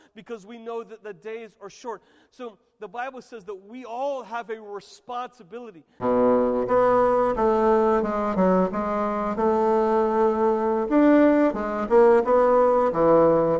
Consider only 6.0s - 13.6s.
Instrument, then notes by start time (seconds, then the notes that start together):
bassoon
6.00 B2
6.67 B3
7.36 A3
8.02 G#3
8.35 F#3
8.72 G#3
9.36 A3
10.89 D4
11.53 G#3
11.89 A#3
12.24 B3
12.92 E3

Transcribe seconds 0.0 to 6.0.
because we know that the days are short. So the Bible says that we all have a responsibility.